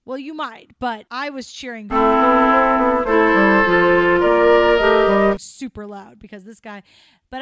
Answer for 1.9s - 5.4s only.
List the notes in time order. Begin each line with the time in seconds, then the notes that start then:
1.90 A3 C4 E4 A4
2.18 B3
2.50 C4
2.77 B3
3.04 A3 E4 A4 C5
3.34 G3
3.65 F3 F4
4.20 A#3 A#4 D5
4.76 A3 G4 D#5
5.06 G3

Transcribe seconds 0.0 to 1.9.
Well, you might, but I was cheering